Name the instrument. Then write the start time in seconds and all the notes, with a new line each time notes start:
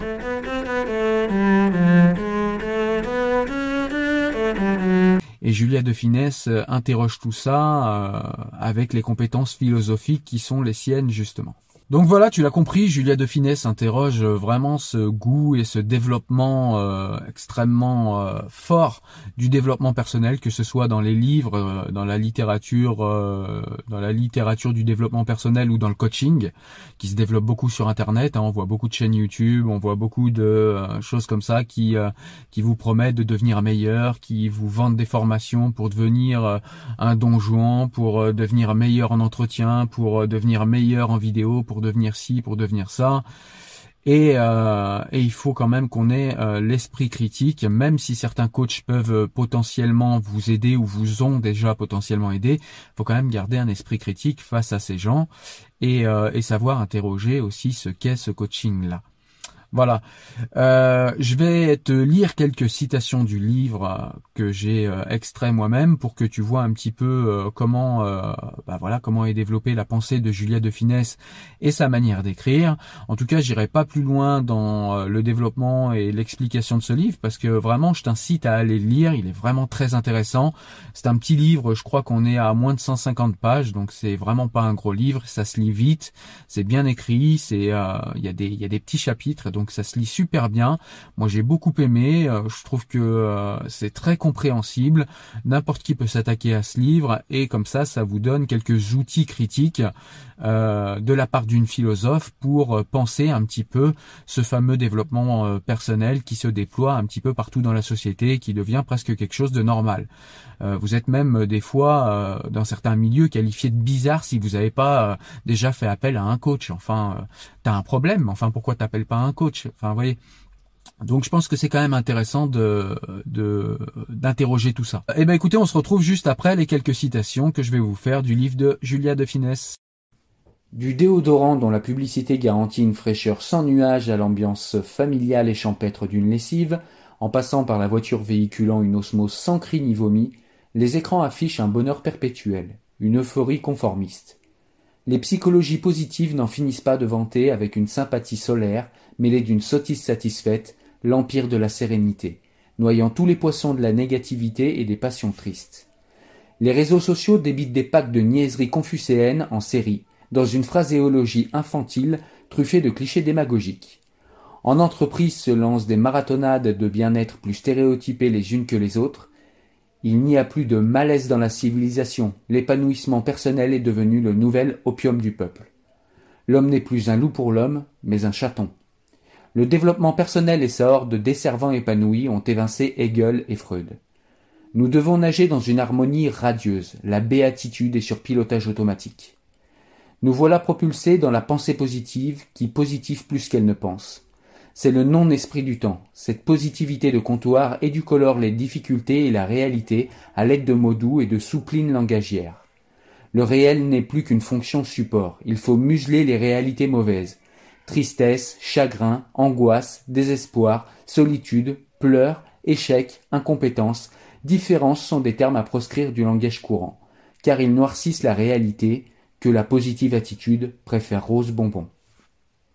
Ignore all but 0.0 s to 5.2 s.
cello
0.00 A3
0.21 B3
0.45 C4
0.66 B3
0.86 A3
1.29 G3
1.72 F3
2.16 G#3
2.60 A3
3.04 B3
3.48 C#4
3.91 D4
4.33 A3
4.57 G3
4.78 F#3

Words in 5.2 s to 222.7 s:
Et Julia de Finesse euh, interroge tout ça euh, avec les compétences philosophiques qui sont les siennes justement. Donc voilà, tu l'as compris, Julia de Finesse interroge euh, vraiment ce goût et ce développement euh, extrêmement euh, fort du développement personnel, que ce soit dans les livres, dans la littérature, dans la littérature du développement personnel ou dans le coaching, qui se développe beaucoup sur Internet. Hein. on voit beaucoup de chaînes YouTube, on voit beaucoup de choses comme ça qui qui vous promettent de devenir meilleur, qui vous vendent des formations pour devenir un donjon, pour devenir meilleur en entretien, pour devenir meilleur en vidéo, devenir ci, pour devenir ça. Et, euh, il faut quand même qu'on ait euh, l'esprit critique, même si certains coachs peuvent euh, potentiellement vous aider ou vous ont déjà potentiellement aidé, faut quand même garder un esprit critique face à ces gens et, et savoir interroger aussi ce qu'est ce coaching-là. Voilà. Euh, je vais te lire quelques citations du livre euh, que j'ai euh, extrait moi-même pour que tu vois un petit peu comment, bah voilà, comment est développée la pensée de Julia de Finesse et sa manière d'écrire. En tout cas, j'irai pas plus loin dans le développement et l'explication de ce livre parce que vraiment, je t'incite à aller le lire. Il est vraiment très intéressant. C'est un petit livre. Je crois qu'on est à moins de 150 pages, donc c'est vraiment pas un gros livre. Ça se lit vite. C'est bien écrit. C'est, il y a des petits chapitres, donc ça se lit super bien. Moi j'ai beaucoup aimé, euh, je trouve que euh, c'est très compréhensible, n'importe qui peut s'attaquer à ce livre et comme ça ça vous donne quelques outils critiques euh, de la part d'une philosophe pour penser un petit peu ce fameux développement personnel qui se déploie un petit peu partout dans la société, qui devient presque quelque chose de normal. vous êtes même des fois dans certains milieux qualifiés de bizarre si vous n'avez pas déjà fait appel à un coach. Enfin, t'as un problème. Enfin, pourquoi t'appelles pas un coach? Donc je pense que c'est quand même intéressant de d'interroger tout ça. Eh ben écoutez, on se retrouve juste après les quelques citations que je vais vous faire du livre de Julia de Finesse. Du déodorant dont la publicité garantit une fraîcheur sans nuage à l'ambiance familiale et champêtre d'une lessive, en passant par la voiture véhiculant une osmose sans cri ni vomi, les écrans affichent un bonheur perpétuel, une euphorie conformiste. Les psychologies positives n'en finissent pas de vanter avec une sympathie solaire mêlée d'une sottise satisfaite l'empire de la sérénité, noyant tous les poissons de la négativité et des passions tristes. Les réseaux sociaux débitent des packs de niaiseries confucéennes en série, dans une phraséologie infantile truffée de clichés démagogiques. En entreprise se lancent des marathonades de bien-être plus stéréotypées les unes que les autres, il n'y a plus de malaise dans la civilisation, l'épanouissement personnel est devenu le nouvel opium du peuple. L'homme n'est plus un loup pour l'homme, mais un chaton. Le développement personnel et sa horde de desservants épanouis ont évincé Hegel et Freud. Nous devons nager dans une harmonie radieuse, la béatitude est sur pilotage automatique. Nous voilà propulsés dans la pensée positive qui positive plus qu'elle ne pense. C'est le non-esprit du temps. Cette positivité de comptoir éducolore les difficultés et la réalité à l'aide de mots doux et de souplines langagières. Le réel n'est plus qu'une fonction support. Il faut museler les réalités mauvaises. Tristesse, chagrin, angoisse, désespoir, solitude, pleurs, échec, incompétence, différence sont des termes à proscrire du langage courant, car ils noircissent la réalité que la positive attitude préfère rose bonbon.